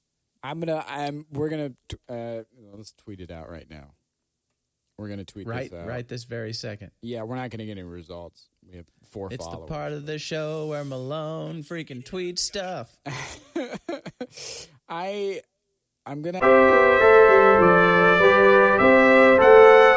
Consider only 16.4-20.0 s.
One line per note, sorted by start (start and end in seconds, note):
16.41 16.71 C4
16.41 17.00 G4
16.41 18.19 C5
16.41 17.60 E5
16.71 16.99 B3
16.99 17.28 A3
16.99 18.20 A4
17.28 17.58 G3
17.58 18.18 F3
17.58 18.78 D5
18.18 18.78 G3
18.18 19.37 G4
18.18 18.79 B4
18.78 19.40 C4
18.78 19.96 C5
18.78 19.38 E5
19.37 19.96 A3
19.37 19.96 A4
19.37 19.96 F#5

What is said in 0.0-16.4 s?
I'm gonna. I'm. We're gonna. Uh, let's tweet it out right now. We're gonna tweet Right, this out. right this very second. Yeah, we're not gonna get any results. We have four It's followers. the part of the show where Malone freaking tweets stuff. I. I'm gonna.